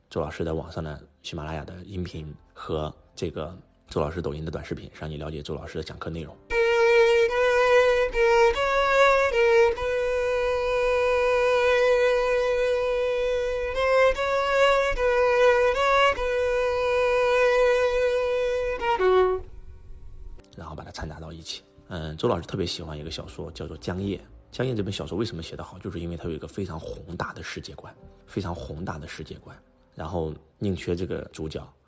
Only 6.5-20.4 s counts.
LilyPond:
\new Staff \with { instrumentName = "violin" } { \time 4/4 \tempo 4 = 149 ais'2 b'2 | ais'4 cis''2 ais'4 | b'1~ | b'1~ |
b'2 c''4 cis''4~ | cis''4 b'2 cis''4 | b'1~ | b'2~ b'8 ais'8 fis'4 | }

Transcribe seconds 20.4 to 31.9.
然后把它掺杂到一起。嗯，周老师特别喜欢一个小说，叫做《江夜》。《江夜》这本小说为什么写得好？就是因为它有一个非常宏大的世界观，非常宏大的世界观。然后宁缺这个主角